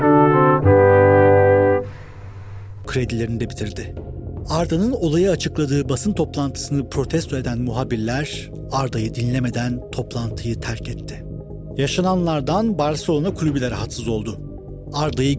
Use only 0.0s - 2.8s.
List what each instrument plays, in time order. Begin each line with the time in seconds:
0.00 tuba D3, trombone D4, horn F#4, trumpet A4
0.32 trombone C4
0.61 tuba G2, trombone B3, horn D4, trumpet G4